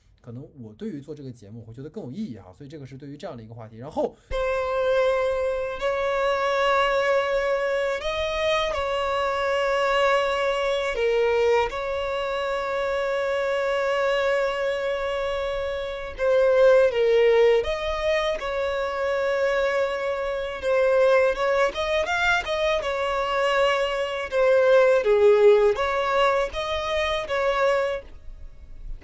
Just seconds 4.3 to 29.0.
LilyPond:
\new Staff \with { instrumentName = "violin" } { \time 4/4 \tempo 4 = 81 c''2 cis''2~ | cis''4 dis''4 cis''2~ | cis''4 ais'4 cis''2~ | cis''1 |
c''4 ais'4 dis''4 cis''4~ | cis''2 c''4 cis''8 dis''8 | f''8 dis''8 cis''2 c''4 | gis'4 cis''4 dis''4 cis''4 | }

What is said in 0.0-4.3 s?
可能我对于做这个节目，会觉得更有意义哈，所以这个是对于这样的一个话题。然后，